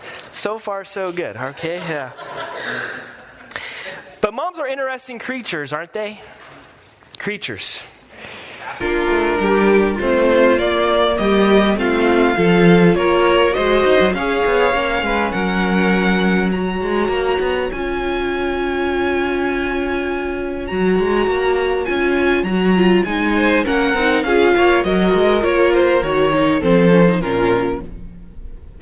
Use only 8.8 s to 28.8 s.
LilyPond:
<<
  \new Staff \with { instrumentName = "violin" } { \time 4/4 \tempo 4 = 101 ais'2 c''4 d''4 | dis''4 f''2 cis''4 | dis''4 f''2 fis''4~ | fis''4 ais''2 gis''4~ |
gis''1 | ais''2 gis''4 ais''4 | gis''4 fis''4 f''4 dis''4 | cis''8 c''8 cis''4 c''4 ais'4 | }
  \new Staff \with { instrumentName = "violin" } { \time 4/4 f'4 g'4 f'2 | g'4 f'4 a'4 ais'4 | c''4 cis''4. b'8 ais'4~ | ais'4 cis''2.~ |
cis''1~ | cis''1~ | cis''8 c''8 ais'4 gis'8 cis''8 ais'4~ | ais'2 a'4 f'4 | }
  \new Staff \with { instrumentName = "viola" } { \time 4/4 d'2 c'4 ais4~ | ais4 c'4 f'2 | fis'4 gis'4 cis'2~ | cis'4 fis'2 f'4~ |
f'1 | fis'2 f'4 fis'8 f'8 | dis'4 cis'8 dis'8 f'4 fis'4 | f'4 fis'8 dis'8 c'8 cis'16 dis'16 cis'4 | }
  \new Staff \with { instrumentName = "cello" } { \time 4/4 ais8 a8 g4 a4 ais4 | g4 a4 f4 ais4 | gis8 dis'16 fis16 cis'8 b8 ais8 gis8 fis4~ | fis4. gis8 ais8 b8 cis'4~ |
cis'1 | fis8 gis8 ais4 cis'4 fis4 | gis4 ais8 c'8 cis'8 ais8 fis8 gis8 | ais4 dis4 f4 ais,4 | }
>>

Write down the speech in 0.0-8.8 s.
So far, so good. Okay, yeah. But moms are interesting creatures, aren't they? Creatures.